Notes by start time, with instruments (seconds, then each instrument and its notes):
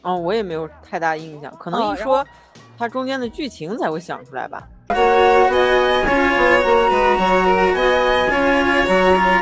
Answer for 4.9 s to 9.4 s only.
4.90 bassoon A#3, cello F#4, violin C#5, flute F#5
5.47 bassoon B3, violin D#5, flute G#5
6.05 bassoon C#4, cello F4, violin C#5
6.36 bassoon B3
6.59 bassoon A#3, cello F#4, flute A#5
6.89 bassoon G#3, violin B4
7.17 bassoon F#3, violin C#5
7.46 violin A#4
7.73 bassoon B3, violin D#5, flute G#5
8.29 bassoon C#4, cello F4, violin C#5
8.86 bassoon F#3, cello F#4, flute A#5
9.16 cello F4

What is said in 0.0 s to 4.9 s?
嗯，我也没有太大印象，可能一说它中间的剧情才会想出来吧。